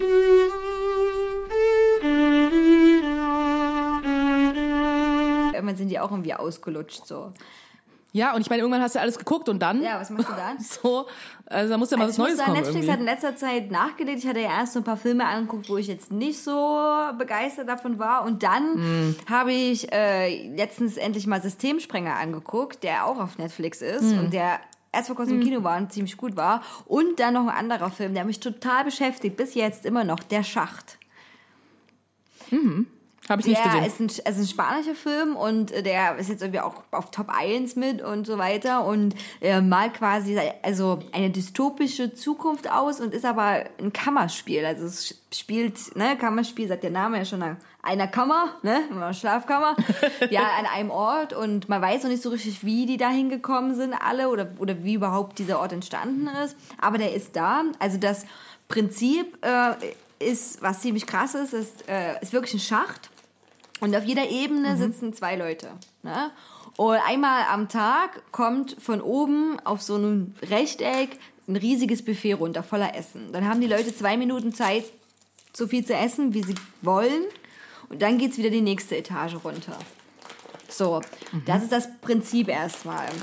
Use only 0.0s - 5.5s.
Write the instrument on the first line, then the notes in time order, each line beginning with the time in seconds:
viola
0.00 F#4
0.48 G4
1.50 A4
2.01 D4
2.50 E4
3.01 D4
4.03 C#4
4.54 D4